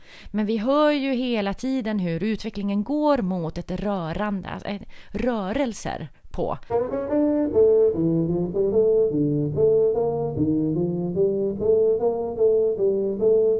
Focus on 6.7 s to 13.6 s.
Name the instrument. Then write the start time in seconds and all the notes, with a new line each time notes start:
tuba
6.70 B3
6.90 C#4
7.09 D4
7.53 A3
7.94 E3
8.27 F3
8.54 G3
8.72 A3
9.10 D3
9.55 A3
9.94 A#3
10.36 D#3
10.74 F3
11.14 G3
11.59 A3
11.99 A#3
12.36 A3
12.77 G3
13.19 A3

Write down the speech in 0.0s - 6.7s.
Men vi hör ju hela tiden hur utvecklingen går mot ett rörande, eh, rörelser på